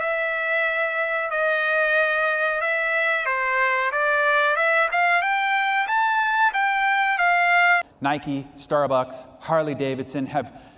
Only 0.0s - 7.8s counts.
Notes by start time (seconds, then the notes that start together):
0.00 E5
1.30 D#5
2.61 E5
3.25 C5
3.92 D5
4.56 E5
4.92 F5
5.21 G5
5.87 A5
6.53 G5
7.18 F5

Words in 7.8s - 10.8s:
Nike, Starbucks, Harley Davidson have